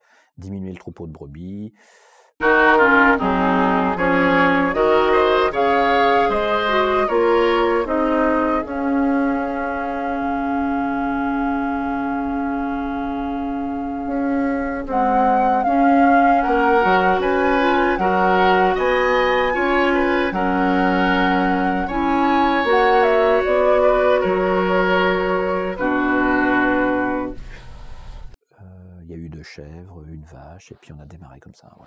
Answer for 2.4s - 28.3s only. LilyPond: <<
  \new Staff \with { instrumentName = "flute" } { \time 4/4 \tempo 4 = 77 ais'4 gis'4 cis''4 dis''4 | f''4 dis''4 cis''4 dis''4 | f''1~ | f''1 |
fis''4 f''4 fis''4 gis''4 | fis''4 gis''2 fis''4~ | fis''4 gis''4 fis''8 e''8 d''4 | cis''2 b'2 | }
  \new Staff \with { instrumentName = "oboe" } { \time 4/4 fis'8 f'8 dis'4 gis'4 ais'8 c''8 | cis''4 c''4 ais'4 gis'4~ | gis'1~ | gis'1~ |
gis'2 ais'4 b'4 | ais'4 dis''4 cis''8 b'8 ais'4~ | ais'4 cis''2~ cis''8 b'8 | ais'2 fis'2 | }
  \new Staff \with { instrumentName = "clarinet" } { \time 4/4 dis'8 cis'8 c'4 cis'4 fis'4 | gis'4. fis'8 f'4 dis'4 | cis'1~ | cis'1 |
gis4 cis'4. fis'4 f'8 | fis'2 f'4 cis'4~ | cis'4 e'4 fis'2~ | fis'2 d'2 | }
  \new Staff \with { instrumentName = "bassoon" } { \time 4/4 dis4 fis4 f4 dis4 | cis4 gis4 ais4 c'4 | cis'2 cis2~ | cis2. cis'4 |
c'4 cis'4 ais8 fis8 cis'4 | fis4 b4 cis'4 fis4~ | fis4 cis'4 ais4 b4 | fis2 b,2 | }
>>